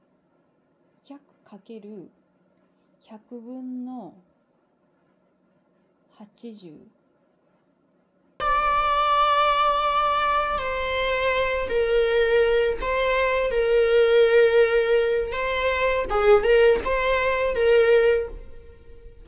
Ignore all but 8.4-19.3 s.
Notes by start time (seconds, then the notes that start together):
8.40 D5
10.58 C5
11.69 A#4
12.81 C5
13.51 A#4
15.31 C5
16.10 G#4
16.43 A#4
16.84 C5
17.55 A#4